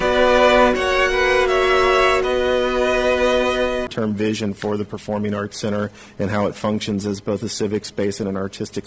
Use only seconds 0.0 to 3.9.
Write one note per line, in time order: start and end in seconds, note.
0.00 0.74 B3
0.00 3.87 F#4
0.00 0.73 B4
0.00 0.74 D5
0.73 2.23 A#3
0.73 1.10 C#5
0.73 1.47 F#5
1.11 1.48 B4
1.47 2.22 C#5
1.47 2.21 E5
2.22 3.87 B3
2.22 3.87 B4
2.22 3.87 D#5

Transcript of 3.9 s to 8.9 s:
term vision for the Performing Arts Center and how it functions as both a civic space and an artistic